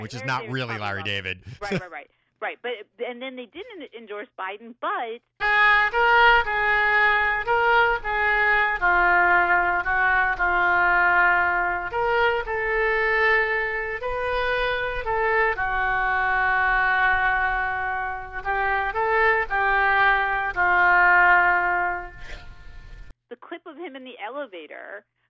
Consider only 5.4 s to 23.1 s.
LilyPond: \new Staff \with { instrumentName = "oboe" } { \time 4/4 \tempo 4 = 115 gis'4 ais'4 gis'2 | ais'4 gis'4. f'4.~ | f'8 fis'4 f'2~ f'8~ | f'8 ais'4 a'2~ a'8~ |
a'8 b'2 a'4 fis'8~ | fis'1~ | fis'4 g'4 a'4 g'4~ | g'4 f'2. | }